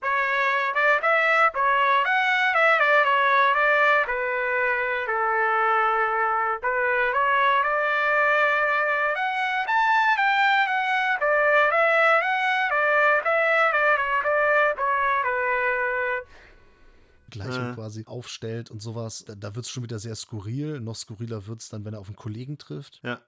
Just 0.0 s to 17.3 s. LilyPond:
\new Staff \with { instrumentName = "trumpet" } { \time 4/4 \tempo 4 = 118 cis''4. d''8 e''4 cis''4 | fis''4 e''8 d''8 cis''4 d''4 | b'2 a'2~ | a'4 b'4 cis''4 d''4~ |
d''2 fis''4 a''4 | g''4 fis''4 d''4 e''4 | fis''4 d''4 e''4 d''8 cis''8 | d''4 cis''4 b'2 | }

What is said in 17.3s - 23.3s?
Gleichung ja. quasi aufstellt und sowas. Da, da wird es schon wieder sehr skurril. Noch skurriler wird es dann, wenn er auf einen Kollegen trifft, ja.